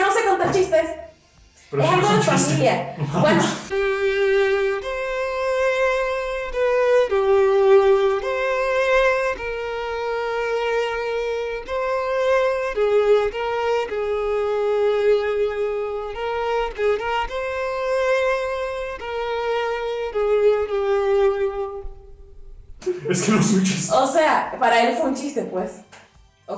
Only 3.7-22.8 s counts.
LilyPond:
\new Staff \with { instrumentName = "violin" } { \time 4/4 \tempo 4 = 106 g'2 c''2~ | c''4 b'4 g'2 | c''2 ais'2~ | ais'2 c''2 |
gis'4 ais'4 gis'2~ | gis'2 ais'4 gis'8 ais'8 | c''2. ais'4~ | ais'4 gis'4 g'2 | }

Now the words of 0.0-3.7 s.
yo no sé contar chistes. Pero es no algo de familia. No, Bueno,